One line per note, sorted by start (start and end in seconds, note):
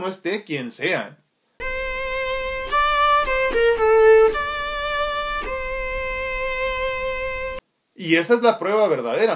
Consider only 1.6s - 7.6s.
1.60 2.69 C5
2.71 3.25 D5
3.26 3.53 C5
3.53 3.77 A#4
3.77 4.32 A4
4.33 5.42 D5
5.46 7.59 C5